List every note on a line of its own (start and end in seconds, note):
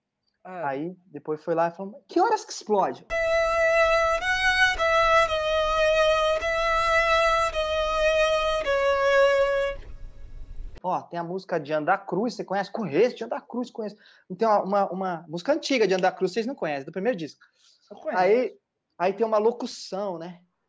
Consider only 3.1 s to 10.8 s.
3.10 4.21 E5
4.21 4.76 F#5
4.78 5.28 E5
5.28 6.39 D#5
6.41 7.52 E5
7.52 8.64 D#5
8.65 9.76 C#5